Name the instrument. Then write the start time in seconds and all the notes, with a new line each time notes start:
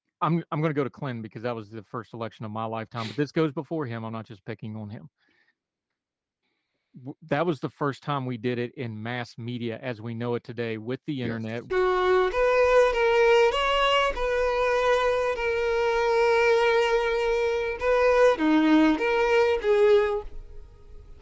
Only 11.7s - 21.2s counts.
violin
11.70 F#4
12.32 B4
12.93 A#4
13.52 C#5
14.15 B4
15.35 A#4
17.79 B4
18.38 D#4
18.98 A#4
19.61 G#4